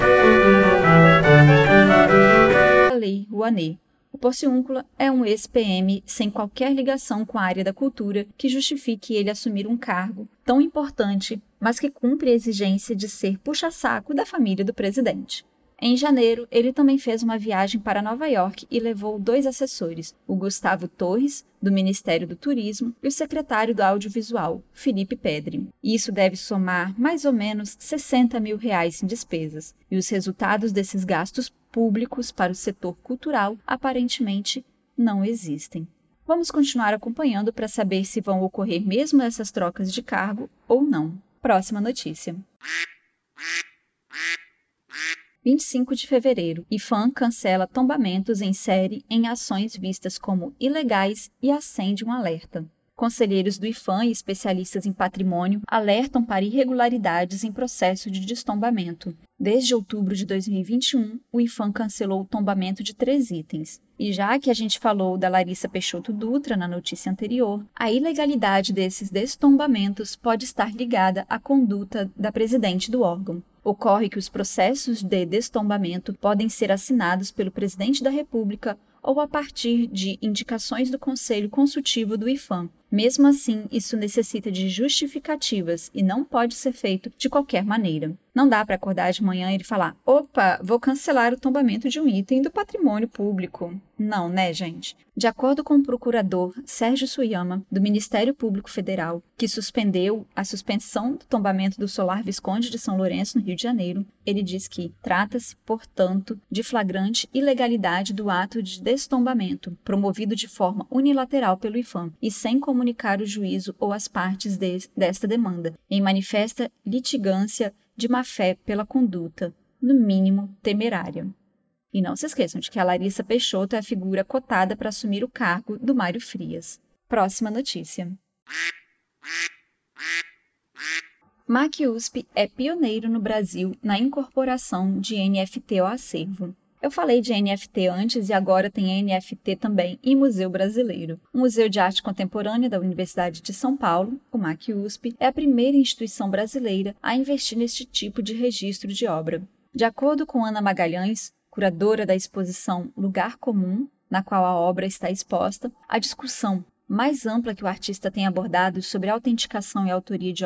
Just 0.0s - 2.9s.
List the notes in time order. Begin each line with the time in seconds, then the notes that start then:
0.00 B3 F#4 B4 D5
0.22 A3
0.40 G3 G4
0.62 F#3
0.82 E3 E5
1.03 C#5
1.22 D3 A4 D5 F#5
1.46 C#5 G5
1.55 A5
1.65 G3 D4 D5 G5
1.87 F#3 E5 F#5
2.07 G3 G4 B4 E5
2.29 A3
2.51 B3 F#4 D5